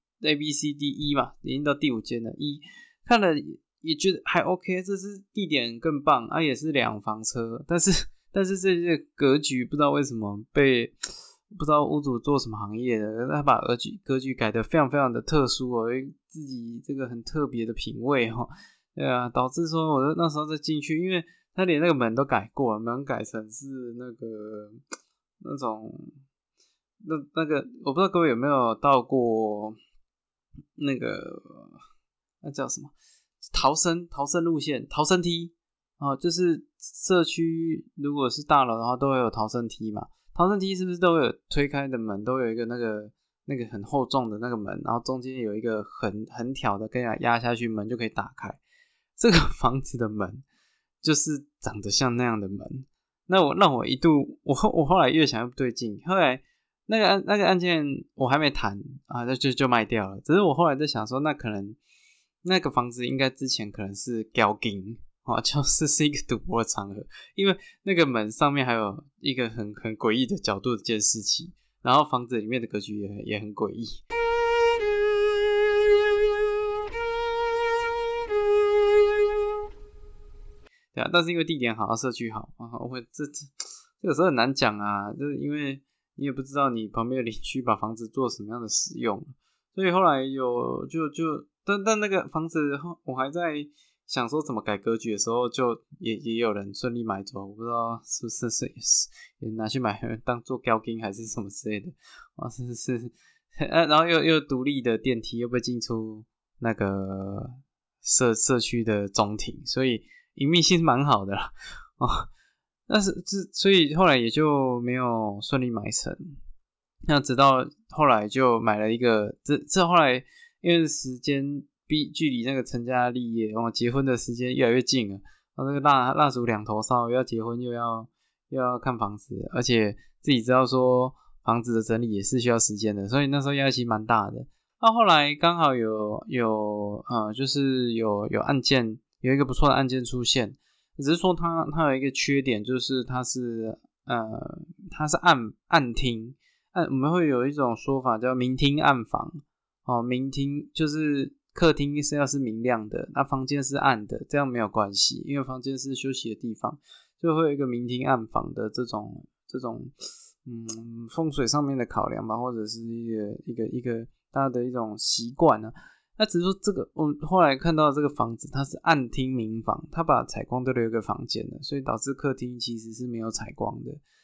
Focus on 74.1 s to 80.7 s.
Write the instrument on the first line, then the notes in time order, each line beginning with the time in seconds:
violin
74.10 A#4
74.79 G#4
76.92 A#4
78.27 G#4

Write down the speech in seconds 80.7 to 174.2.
对啊。但是因为地点好，社区好，啊，我这这这个时候很难讲啊，就是因为你也不知道你旁边的邻居把房子做什么样的使用，所以后来有就就但但那个房子我还在。想说怎么改格局的时候，就也也有人顺利买走，我不知道是不是是也是也拿去买当做标金还是什么之类的啊，是是呃，然后又又独立的电梯又被进出那个社社区的中庭，所以隐秘性是蛮好的啦啊，但是这所以后来也就没有顺利买成，那直到后来就买了一个，这这后来因为时间。比距离那个成家立业哦结婚的时间越来越近了，然后，那个蜡蜡烛两头烧，又要结婚又要又要看房子，而且自己知道说房子的整理也是需要时间的，所以那时候压力其实蛮大的。那后来刚好有有呃，就是有有案件，有一个不错的案件出现，只是说它它有一个缺点，就是它是呃它是暗暗厅，暗我们会有一种说法叫明厅暗房哦，明厅就是。客厅是要是明亮的，那房间是暗的，这样没有关系，因为房间是休息的地方，就会有一个明厅暗房的这种这种嗯风水上面的考量吧，或者是一个一个一个大家的一种习惯呢。那只是说这个，我后来看到这个房子它是暗厅明房，它把采光都留一个房间的，所以导致客厅其实是没有采光的。